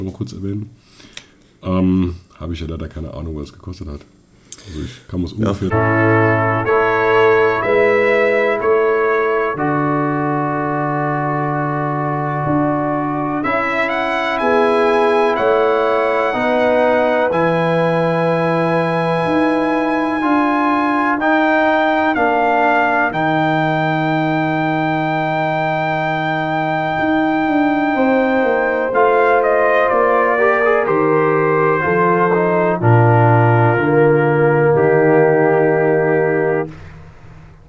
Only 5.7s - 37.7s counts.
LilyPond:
<<
  \new Staff \with { instrumentName = "trumpet" } { \time 4/4 \tempo 4 = 62 a'4 cis''4 e''4 cis''4 | d''1 | e''8 fis''8 gis''4 fis''2 | gis''1 |
g''4 f''4 g''2~ | g''1 | f''8 dis''8 d''4 c''2 | ais'2 g'2 | }
  \new Staff \with { instrumentName = "horn" } { \time 4/4 e'4 a'4 b'4 a'4~ | a'1~ | a'4 gis'4 cis''4 b'4~ | b'2. ais'4~ |
ais'1~ | ais'2. c''4~ | c''4. ais'4. a'4 | f'2 dis'2 | }
  \new Staff \with { instrumentName = "trombone" } { \time 4/4 cis'4 e'2. | fis'1 | e'2. dis'4 | e'2. f'4 |
dis'4 d'4 dis'2~ | dis'1 | f'4. g'16 gis'16 g'4 f'8 dis'8 | d'4 ais2. | }
  \new Staff \with { instrumentName = "tuba" } { \time 4/4 a,4 a4 gis4 a4 | d2. d'4 | cis'4 b4 a4 b4 | e2 dis'4 d'4 |
dis'4 ais4 dis2~ | dis2 dis'8 d'8 c'8 ais8 | a4 ais4 dis4 f4 | ais,4 d4 dis2 | }
>>